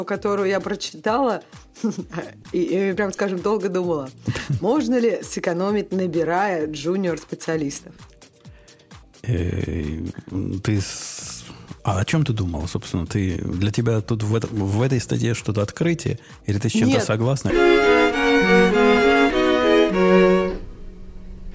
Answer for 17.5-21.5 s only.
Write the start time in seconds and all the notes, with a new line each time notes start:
17.50 C#4 F4 G#4 F5
17.81 B3 D#4
18.09 A#3 C#4 A#4 F#5
18.41 F#3 A#3
18.70 G#3 B3 G#4 F5
19.00 A#3 C#4
19.29 B3 D#4 F#4 D#5
19.62 E4 G#4
19.89 F#3 F#4 A#4 C#5